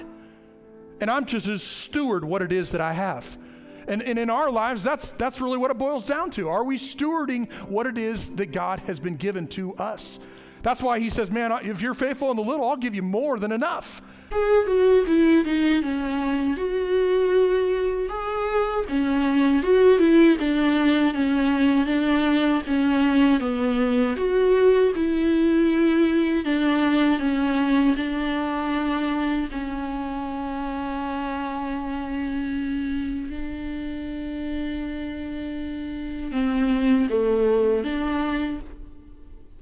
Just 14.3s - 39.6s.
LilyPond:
\new Staff \with { instrumentName = "viola" } { \time 4/4 \tempo 4 = 79 gis'8 fis'8 e'8 dis'8 cis'4 fis'4~ | fis'4 gis'4 cis'4 fis'8 e'8 | d'4 cis'4 d'4 cis'4 | b4 fis'4 e'2 |
d'4 cis'4 d'2 | cis'1~ | cis'4 d'2.~ | d'4 c'4 a4 d'4 | }